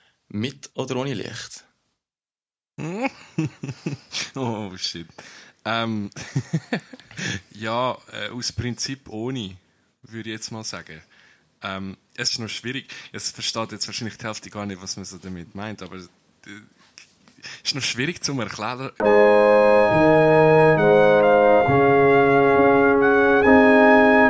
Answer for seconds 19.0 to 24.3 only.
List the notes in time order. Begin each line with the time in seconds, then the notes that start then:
19.00 G#3 D#4 C5 G#5
19.91 D#3 A#4
20.76 G#3 C5 F#5
21.22 F5
21.67 C#3 C#4 G#4
22.55 C#4
23.00 F#5
23.42 C4 D#4 G#5